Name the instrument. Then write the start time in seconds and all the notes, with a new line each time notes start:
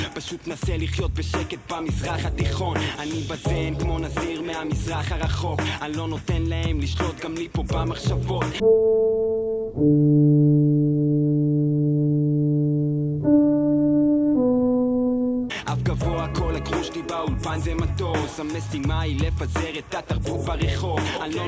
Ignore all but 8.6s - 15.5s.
tuba
8.60 A3
9.76 D3
13.24 D4
14.34 B3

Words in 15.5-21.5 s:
אף גבוה כל לקחו שלי באולפן זה מטוס המשימה היא לפזר את התרבות ברחוב אני לא